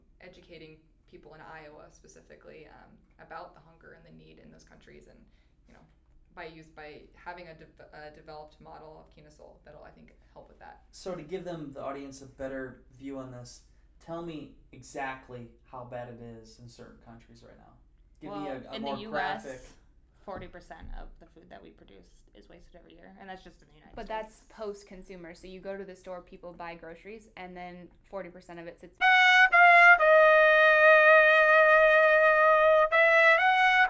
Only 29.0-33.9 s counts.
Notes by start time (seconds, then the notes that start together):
29.00 F#5
29.51 F5
29.98 D#5
32.91 E5
33.38 F#5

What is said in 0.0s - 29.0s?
educating people in Iowa specifically um, about the hunger and the need in those countries, and you know, by use by having a, de- a developed model of Kinosol, that'll I think help with that. So to give them the audience a better view on this, tell me exactly how bad it is in certain countries right now. Give me well, a, a in more the U.S., graphic. forty percent of the food that we produce is wasted every year, and that's just in the United But States. But that's post consumer. So you go to the store, people buy groceries, and then 40% of it sits